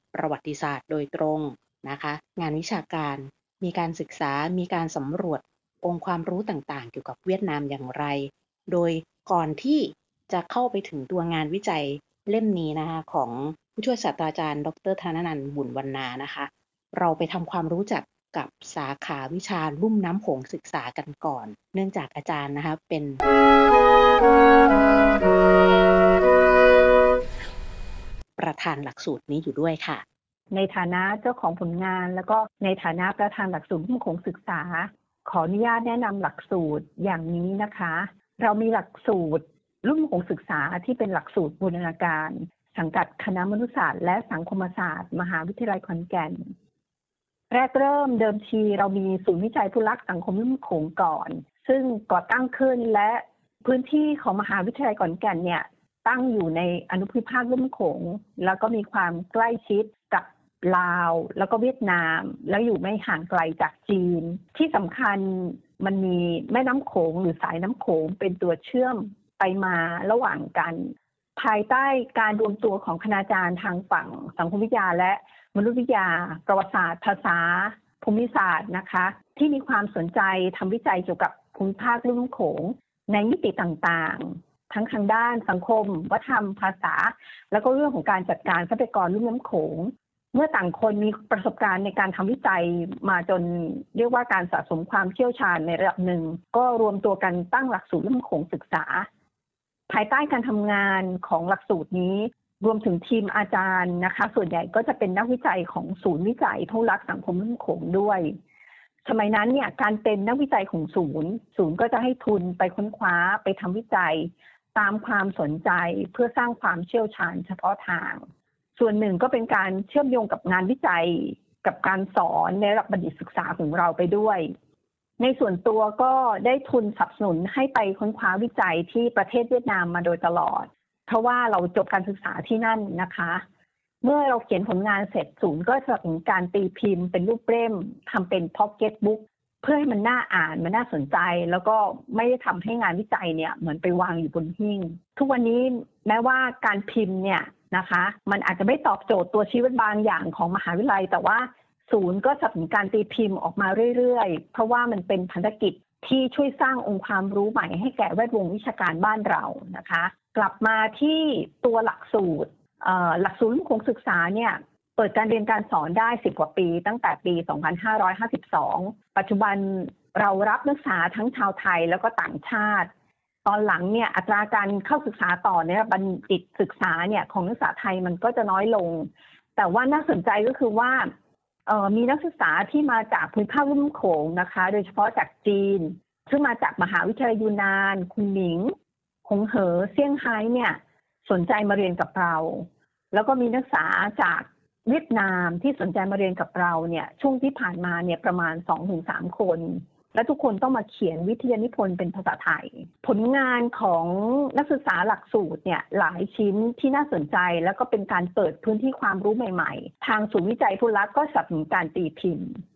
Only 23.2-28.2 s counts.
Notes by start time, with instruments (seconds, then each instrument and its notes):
23.20 bassoon C#4, clarinet G#4, oboe E5, flute G#5
23.68 bassoon B3, oboe D#5
24.18 bassoon A#3, clarinet C#4, oboe C#5, flute F#5
24.68 bassoon G#3, oboe B4, flute E5
25.19 bassoon F#3, clarinet F#4, oboe A#4, flute D#5
25.70 flute E5
26.19 bassoon B3, oboe B4, flute D#5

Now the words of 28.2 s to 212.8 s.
ประธานหลักสูตรนี้อยู่ด้วยค่ะในฐานะเจ้าของผลงาน แล้วก็ในฐานะประธานหลักสูตรลุ่มโขงศึกษาขออนุญาตแนะนำหลักสูตรอย่างนี้นะคะเรามีหลักสูตรรุ่มโขงศึกษาที่เป็นหลักสูตรบูรณาการสังกัดคณะมนุษยศาสตร์และสังคมศาสตร์ มหาวิทยาลัยขอนแก่นแรกเริ่มเดิมทีเรามีศูนย์วิจัยผู้รักสังคมรุ่มโขงก่อนซึ่งก่อตั้งขึ้นและพื้นที่ของมหาวิทยาลัยขอนแก่นเนี่ยตั้งอยู่ในอนุภูมิภาคลุ่มโขงแล้วก็มีความใกล้ชิดกับลาว แล้วก็เวียดนาม แล้วอยู่ไม่ห่างไกลจากจีนที่สำคัญมันมีแม่น้ำโขงหรือสายน้ำโขงเป็นตัวเชื่อมไปมาระหว่างกันภายใต้การรวมตัวของคณาจารย์ทางฝั่งสังคมวิทยาและมนุษยวิทยาประวัติศาสตร์ ภาษาภูมิศาสตร์นะคะที่มีความสนใจทำวิจัยเกี่ยวกับภูมิภาคลุ่มโขงในมิติต่างๆ ทั้งทางด้านสังคม วัฒนธรรม ภาษาแล้วก็เรื่องของการจัดการทรัพยากรลุ่มน้ำโขงเมื่อต่างคนมีประสบการณ์ในการทำวิจัยมาจนเรียกว่าการสะสมความเชี่ยวชาญในระดับหนึ่งก็รวมตัวกันตั้งหลักสูตรลุ่มโขงศึกษาภายใต้การทำงานของหลักสูตรนี้รวมถึงทีมอาจารย์นะคะ ส่วนใหญ่ก็จะเป็นนักวิจัยของศูนย์วิจัยทุรักสังคมลุ่มโขงด้วยสมัยนั้นเนี่ยการเป็นนักวิจัยของศูนย์ ศูนย์ก็จะให้ทุนไปค้นคว้าไปทำวิจัยตามความสนใจเพื่อสร้างความเชี่ยวชาญเฉพาะทางส่วนหนึ่งก็เป็นการเชื่อมโยงกับงานวิจัยกับการสอนในระดับบัณฑิตศึกษาของเราไปด้วยในส่วนตัวก็ได้ทุนสนับสนุนให้ไปค้นคว้าวิจัยที่ประเทศเวียดนามมาโดยตลอดเพราะว่าเราจบการศึกษาที่นั่นนะคะเมื่อเราเขียนผลงานเสร็จศูนย์ก็จะถึงการตีพิมพ์เป็นรูปเล่มทำเป็นพ็อกเก็ตบุ๊กเพื่อให้มันน่าอ่านมันน่าสนใจแล้วก็ไม่ได้ทำให้งานวิจัยเนี่ย เหมือนไปวางอยู่บนหิ้งทุกวันนี้แม้ว่าการพิมพ์เนี่ยนะคะ มันอาจจะไม่ตอบโจทย์ตัวชี้วัดบางอย่างของมหาวิทยาลัย แต่ว่าศูนย์ก็จะถึงการตีพิมพ์ออกมาเรื่อยๆ เพราะว่ามันเป็นพันธกิจที่ช่วยสร้างองค์ความรู้ใหม่ให้แก่แวดวงวิชาการบ้านเรานะคะกลับมาที่ตัวหลักสูตรหลักสูตรคงศึกษาเนี่ยเปิดการเรียนการสอนได้สิบกว่าปี ตั้งแต่ปี 2552 ปัจจุบัน เรารับนักศึกษาทั้งชาวไทยแล้วก็ต่างชาติตอนหลังเนี่ยอัตราการเข้าศึกษาต่อเนี่ยบัณฑิตศึกษาเนี่ยของนักศึกษาไทยมันก็จะน้อยลงแต่ว่าน่าสนใจก็คือว่ามีนักศึกษาที่มาจากพื้นภาคลุ่มโขงนะคะ โดยเฉพาะจากจีนซึ่งมาจากมหาวิทยาลัยยูนาน คุณหมิงคงเหอเซี่ยงไฮ้เนี่ยสนใจมาเรียนกับเราแล้วก็มีนักศึกษาจากเวียดนามที่สนใจมาเรียนกับเราเนี่ย ช่วงที่ผ่านมาเนี่ยประมาณสองถึงสามคนและทุกคนต้องมาเขียนวิทยานิพนธ์เป็นภาษาไทยผลงานของนักศึกษาหลักสูตรเนี่ยหลายชิ้นที่น่าสนใจ แล้วก็เป็นการเปิดพื้นที่ความรู้ใหม่ๆ ทางศูนย์วิจัยพุรักก็สนับสนุนการตีพิมพ์